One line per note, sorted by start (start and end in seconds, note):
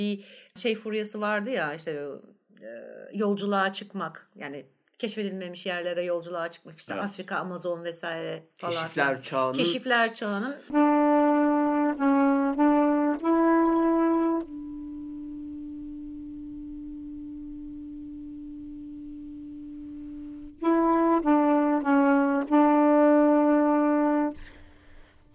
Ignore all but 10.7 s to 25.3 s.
10.70 11.94 D4
11.96 12.54 C#4
12.54 13.16 D4
13.19 14.42 E4
14.42 20.59 D4
20.59 21.21 E4
21.21 21.82 D4
21.82 22.44 C#4
22.48 24.33 D4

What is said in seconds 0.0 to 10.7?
bir şey furyası vardı ya işte e, yolculuğa çıkmak yani keşfedilmemiş yerlere yolculuğa çıkmak işte Evet. Afrika, Amazon vesaire falan. Keşifler çağının Keşifler çağının